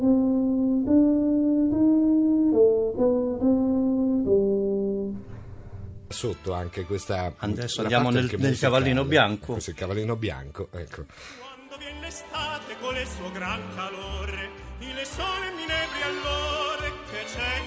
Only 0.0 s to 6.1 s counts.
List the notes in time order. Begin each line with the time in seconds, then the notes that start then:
0.00 C4
0.86 D4
1.71 D#4
2.52 A3
2.97 B3
3.40 C4
4.25 G3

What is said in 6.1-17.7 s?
sotto anche questa... Adesso andiamo nel- nel. Cavallino Bianco. Questo è il cavallino bianco, ecco. Quando viene l'estate con il suo gran calore, il sole mi nebri allora che c'è